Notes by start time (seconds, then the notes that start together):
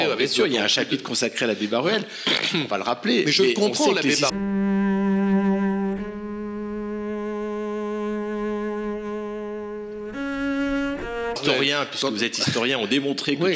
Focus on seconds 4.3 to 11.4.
4.30 G3
5.98 G#3
10.13 C#4
11.01 A#3